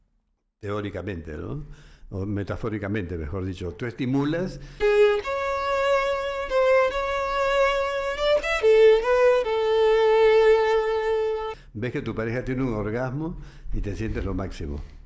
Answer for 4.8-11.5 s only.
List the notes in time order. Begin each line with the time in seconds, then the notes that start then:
4.80 G#4
5.23 C#5
6.49 C5
6.90 C#5
8.17 D5
8.42 E5
8.61 A4
9.02 B4
9.44 A4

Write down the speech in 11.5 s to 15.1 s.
ves que tu pareja tiene un orgasmo y te sientes lo máximo.